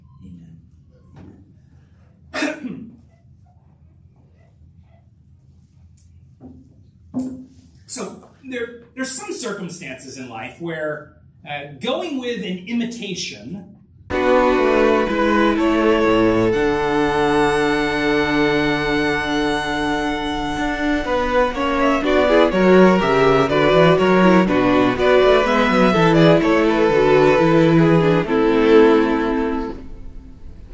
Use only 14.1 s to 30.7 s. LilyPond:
<<
  \new Staff \with { instrumentName = "violin" } { \time 4/4 \tempo 4 = 123 b'2. cis''4~ | cis''4 fis''2.~ | fis''1~ | fis''2.~ fis''8. e''16~ |
e''16 d''4 cis''4 e''4 d''8.~ | d''16 cis''4 b'4 d''4 e''8.~ | e''8. d''8 cis''8 b'2~ b'16~ | b'4 a'2. | }
  \new Staff \with { instrumentName = "violin" } { \time 4/4 fis'2 b'4 a'4~ | a'1~ | a'1~ | a'2~ a'16 b'4 cis''8.~ |
cis''16 fis'8 gis'8 ais'2 b'8.~ | b'16 ais'4 fis'4 b'4.~ b'16~ | b'16 a'8 gis'8 a'2~ a'8. | gis'4 e'2. | }
  \new Staff \with { instrumentName = "viola" } { \time 4/4 d'2 e'2~ | e'4 d'2.~ | d'1~ | d'2.~ d'16 cis'8.~ |
cis'16 d'8 e'8 fis'4 g'4 fis'8.~ | fis'8. e'8 d'4 fis'4 b8.~ | b16 e'2 fis'4 e'8.~ | e'8 d'8 c'2. | }
  \new Staff \with { instrumentName = "cello" } { \time 4/4 b4 a4 gis4 a4 | a,4 d2.~ | d1~ | d4~ d16 d'4 b4 ais8.~ |
ais16 b4 fis4 cis4 d8 e16~ | e16 fis4 b,4 b8 a8 gis8 fis16~ | fis16 e4 a4 d4 e8.~ | e4 a2. | }
>>